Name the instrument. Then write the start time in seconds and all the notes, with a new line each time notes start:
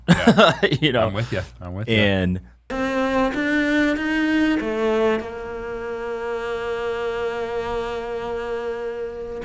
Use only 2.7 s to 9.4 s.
cello
2.70 C4
3.34 D4
3.96 D#4
4.60 A3
5.19 A#3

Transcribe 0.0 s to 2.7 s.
Yeah. you know. I'm with you. I'm with you. And